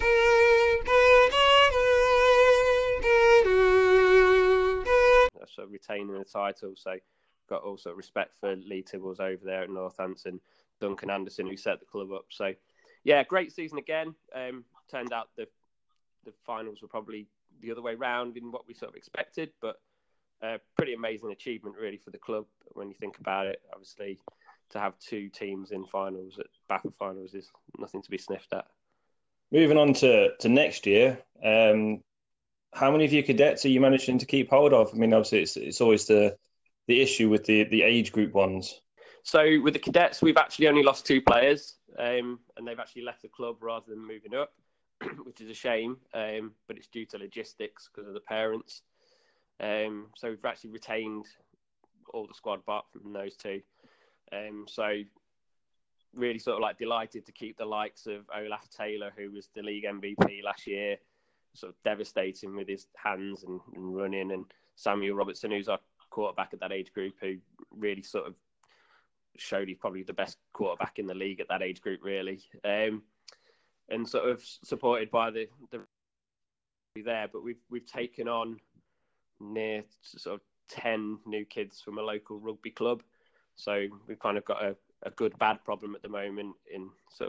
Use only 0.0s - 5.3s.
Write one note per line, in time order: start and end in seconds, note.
0.00 0.82 A#4
0.86 1.29 B4
1.31 1.70 C#5
1.70 3.00 B4
3.02 3.44 A#4
3.44 4.84 F#4
4.85 5.29 B4